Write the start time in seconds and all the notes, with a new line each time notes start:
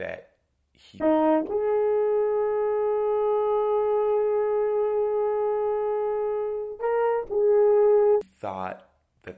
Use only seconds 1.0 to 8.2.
1.00 D#4
1.49 G#4
6.79 A#4
7.29 G#4